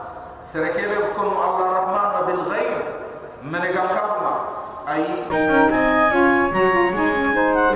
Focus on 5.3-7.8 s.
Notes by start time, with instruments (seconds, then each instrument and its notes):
5.30 saxophone D#4, double bass D#4, flute A#4, clarinet G5
5.48 double bass C#4
5.70 double bass C4, flute D#5, clarinet G#5
6.10 double bass C#4, saxophone F4, flute C#5
6.51 double bass F#3, saxophone F#4, clarinet A#5
6.71 saxophone F4
6.92 double bass G#3, saxophone D#4, clarinet G#5
7.13 saxophone C#4
7.33 saxophone D#4, flute C5
7.54 clarinet F#5